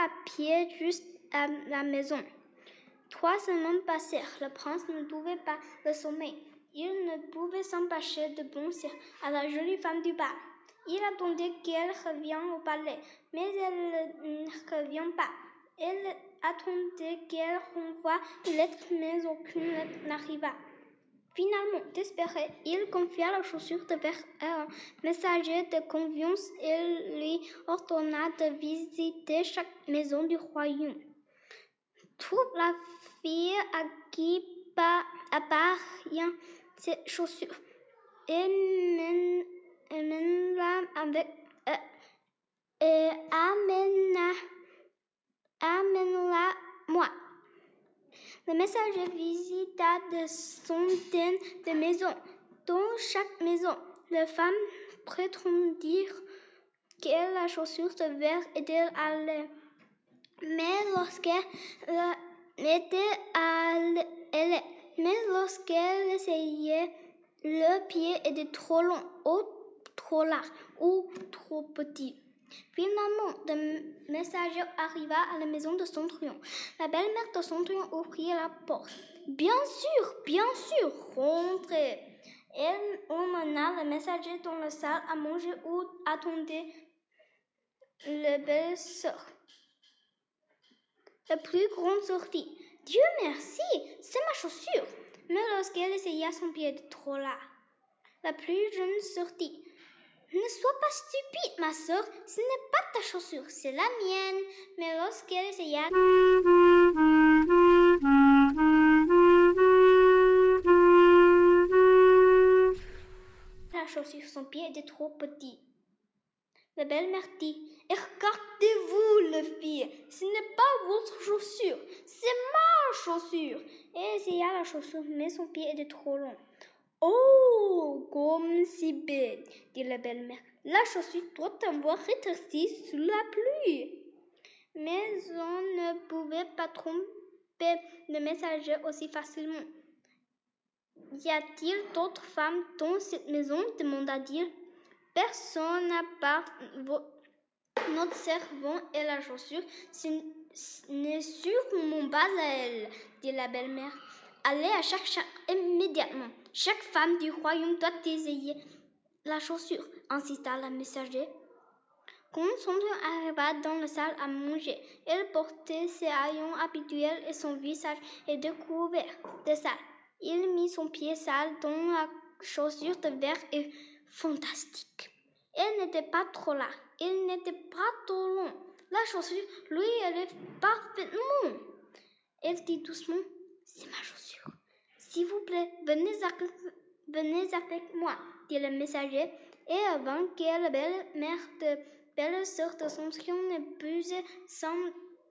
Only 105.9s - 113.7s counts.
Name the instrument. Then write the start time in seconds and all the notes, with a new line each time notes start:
clarinet
105.90 F#4
106.41 F4
106.92 D#4
107.46 F4
107.99 C#4
108.54 D#4
109.05 F4
109.54 F#4
110.64 F4
111.68 F#4